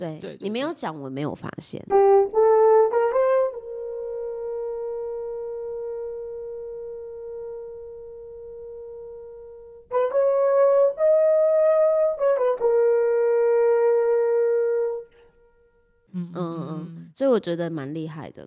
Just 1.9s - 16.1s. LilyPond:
\new Staff \with { instrumentName = "horn" } { \time 4/4 \tempo 4 = 146 g'4 a'4. ais'8 c''4 | ais'1~ | ais'1~ | ais'1~ |
ais'2.~ ais'8 b'8 | cis''2 dis''2~ | dis''4 cis''8 b'8 ais'2~ | ais'1 | }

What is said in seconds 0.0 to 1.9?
对，对，你没有讲，我没有发现。